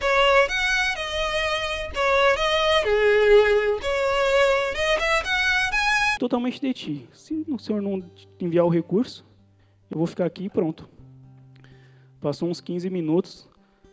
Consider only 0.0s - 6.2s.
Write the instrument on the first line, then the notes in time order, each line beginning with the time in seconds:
violin
0.01 C#5
0.48 F#5
0.95 D#5
1.94 C#5
2.36 D#5
2.84 G#4
3.81 C#5
4.74 D#5
4.99 E5
5.24 F#5
5.71 G#5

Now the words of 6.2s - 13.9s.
totalmente de Ti. Se o Senhor não enviar o recurso, eu vou ficar aqui e pronto. Passou uns 15 minutos